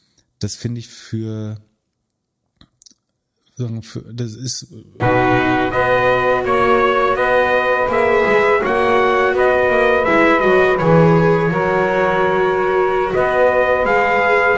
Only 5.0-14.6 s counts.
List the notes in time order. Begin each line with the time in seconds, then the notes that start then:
5.00 B2 D#4 F#4 B4
5.70 B3 F#4 B4 D#5
6.44 A#3 C#5
7.14 B3 B4 D#5
7.87 A#3 G#4 E5
8.25 G#3
8.60 A#3 F#4 C#5 F#5
9.33 B3 B4 D#5
9.69 A#3
10.05 G#3 E4 E5
10.39 F#3 F#4 D#5
10.78 E3 G#4 C#5
11.50 F#3 F#4 A#4
13.14 B3 B4 D#5
13.84 G#3 G#4 F5